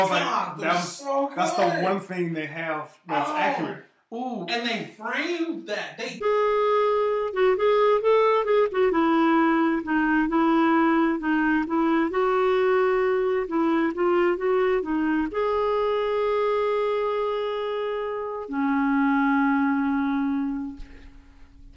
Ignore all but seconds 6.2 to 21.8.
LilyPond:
\new Staff \with { instrumentName = "clarinet" } { \time 4/4 \tempo 4 = 132 gis'2~ gis'8 fis'8 gis'4 | a'4 gis'8 fis'8 e'2 | dis'4 e'2 dis'4 | e'4 fis'2. |
e'4 f'4 fis'4 dis'4 | gis'1~ | gis'2. cis'4~ | cis'1 | }